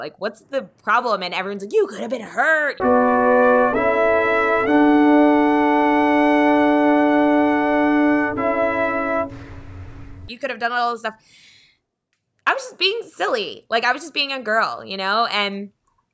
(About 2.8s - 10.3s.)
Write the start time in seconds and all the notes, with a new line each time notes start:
2.80 B3 F#4 B4 D5
3.73 C#4 E4 A4 E5
4.65 D4 F#5
8.35 C#4 E4 E5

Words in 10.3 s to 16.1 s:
You could have done all this stuff. I was just being silly. Like, I was just being a girl, you know? And